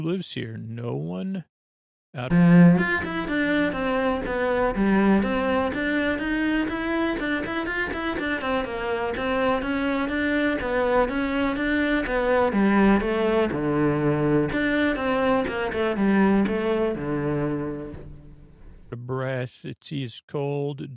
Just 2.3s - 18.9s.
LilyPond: \new Staff \with { instrumentName = "cello" } { \time 4/4 \tempo 4 = 123 f4 f'8 e'8 d'4 c'4 | b4 g4 c'4 d'4 | dis'4 e'4 d'8 e'8 f'8 e'8 | d'8 c'8 ais4 c'4 cis'4 |
d'4 b4 cis'4 d'4 | b4 g4 a4 d4~ | d4 d'4 c'4 ais8 a8 | g4 a4 d2 | }